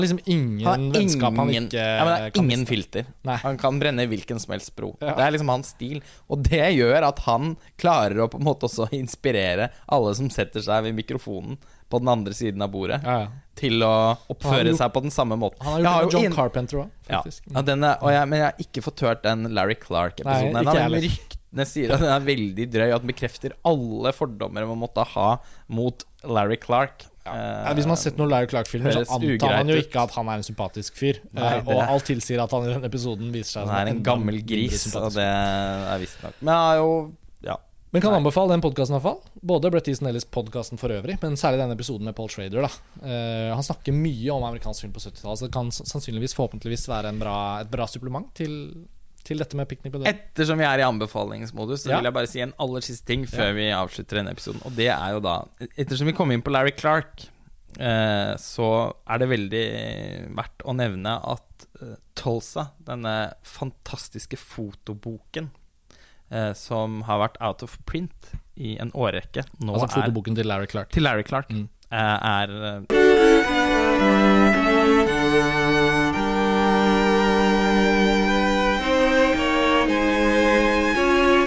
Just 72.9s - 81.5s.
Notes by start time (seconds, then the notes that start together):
72.90 D4 F#4 A4 F#5
73.17 C#4 E4
73.43 B3 D4 B4
73.72 A3
73.98 G3 E5
74.51 A3 C#4 A4
75.05 D3 D4 F#5
76.12 G3 A#4 G5
78.26 B4
78.78 C4 D#4 C5
79.35 A#3 C#5
79.87 G#3 C5 G#5
80.94 C#4 F4 C#5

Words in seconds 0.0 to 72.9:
liksom ingen Han har vennskap han ingen, ikke ja, men det er kan ingen miste. filter. Nei. Han kan brenne hvilken som helst bro. Ja. Det er liksom hans stil. Og det gjør at han klarer å på en måte også inspirere alle som setter seg ved mikrofonen på den andre siden av bordet, Ja, til å oppføre gjort- seg på den samme måten. Han har gjort med John inn- Carpenter òg, faktisk. ja, den er, og jeg, men jeg har ikke fått hørt den Larry Clark-episoden ennå. Ryktene sier at den er veldig drøy, og at den bekrefter alle fordommer man måtte ha mot Larry Clark. Ja, hvis man har sett noen Larry Clark-filmer, så antar man jo ikke at han er en sympatisk fyr. Nei, Eh, og alt tilsier at han i denne episoden viser seg Han er en enda gammel gris, og det er visstnok Men jeg er jo Ja. Men kan anbefale den podkasten, iallfall. Både Brett Easton Ellis podkasten for øvrig, men særlig denne episoden med Paul Schrader. Da. Uh, han snakker mye om amerikansk film på 70-tallet, så det kan sannsynligvis forhåpentligvis være en bra, et bra supplement til, til dette med piknik på døra? Ettersom vi er i anbefalingsmodus, så Ja. vil jeg bare si en aller siste ting før vi avslutter denne episoden. Og det er jo da Ettersom vi kom inn på Larry Clark, eh, så er det veldig verdt å nevne at eh, Tulsa, denne fantastiske fotoboken eh, som har vært out of print i en årrekke nå Altså er fotoboken til Larry Clark. til Larry Clark Mm. eh, er eh,